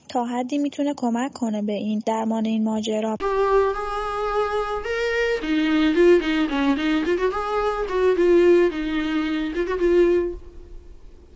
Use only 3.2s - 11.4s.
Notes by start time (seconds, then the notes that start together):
3.20 G4
3.74 G#4
4.84 A#4
5.42 D#4
5.94 F4
6.20 D#4
6.49 C#4
6.76 D#4
7.05 F4
7.18 F#4
7.31 G#4
7.89 F#4
8.16 F4
8.70 D#4
9.55 F4
9.66 F#4
9.78 F4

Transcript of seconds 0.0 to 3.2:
تا حدی می‌تونه کمک کنه به این درمان این ماجرا.